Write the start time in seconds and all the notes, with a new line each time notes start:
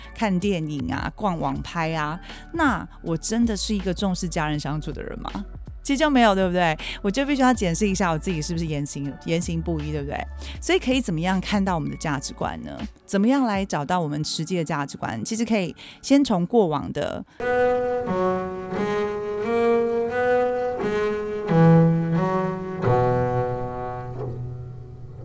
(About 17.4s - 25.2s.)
17.40 B3
18.07 F#3
18.76 G#3
19.44 A#3
20.10 B3
20.82 G#3
21.49 E3
22.15 F#3
22.85 B2